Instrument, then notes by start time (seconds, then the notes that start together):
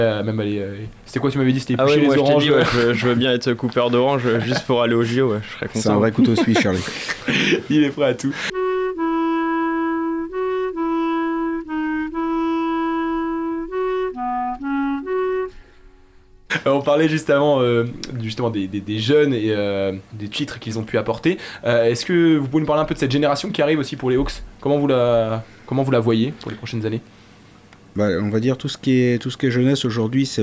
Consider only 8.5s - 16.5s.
clarinet
8.50 F#4
8.94 E4
10.29 F#4
10.72 E4
11.64 D#4
12.11 E4
13.68 F#4
14.11 B3
14.58 C#4
15.02 F#4